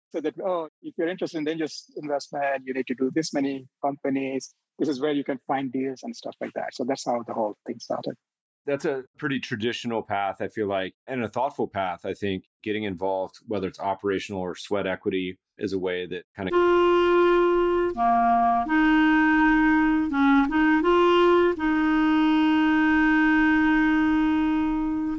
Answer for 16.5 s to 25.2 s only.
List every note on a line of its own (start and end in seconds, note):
16.50 17.95 F4
17.95 18.66 A#3
18.66 20.10 D#4
20.10 20.46 C#4
20.48 20.82 D#4
20.82 21.54 F4
21.56 25.18 D#4